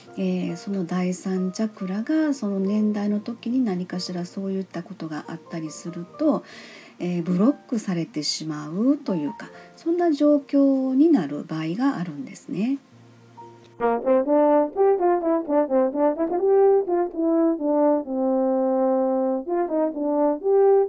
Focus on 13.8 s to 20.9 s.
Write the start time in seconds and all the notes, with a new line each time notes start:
13.80 A#3
14.04 C4
14.25 D4
14.75 G4
14.99 F4
15.21 E4
15.47 D4
15.68 C4
15.92 D4
16.16 E4
16.29 F4
16.39 G4
16.87 F4
17.13 E4
17.59 D4
18.04 C4
19.46 F4
19.68 D#4
19.94 D4
20.41 G4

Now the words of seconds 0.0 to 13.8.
えー、その第三チャクラがその年代の時に何かしらそういったことがあったりすると、えブロックされてしまうというかそんな状況になる場合があるんですね。